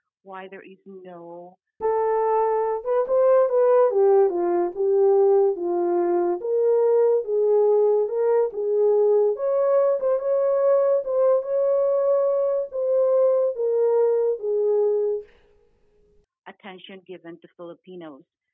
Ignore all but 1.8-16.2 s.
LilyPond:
\new Staff \with { instrumentName = "horn" } { \time 4/4 \tempo 4 = 143 a'2~ a'8 b'8 c''4 | b'4 g'4 f'4 g'4~ | g'4 f'2 ais'4~ | ais'4 gis'2 ais'4 |
gis'2 cis''4. c''8 | cis''2 c''4 cis''4~ | cis''2 c''2 | ais'2 gis'2 | }